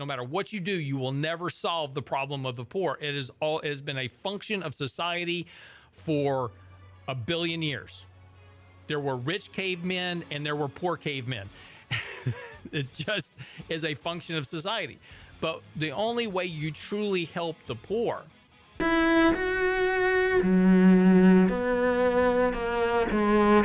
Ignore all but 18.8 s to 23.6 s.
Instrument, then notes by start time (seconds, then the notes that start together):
cello
18.80 E4
19.34 F#4
20.42 F#3
21.48 B3
22.53 A#3
23.11 G#3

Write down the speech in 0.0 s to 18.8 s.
No matter what you do, you will never solve the problem of the poor. It is all. It has been a function of society for a billion years. There were rich cavemen and there were poor cavemen. it just is a function of society. But the only way you truly help the poor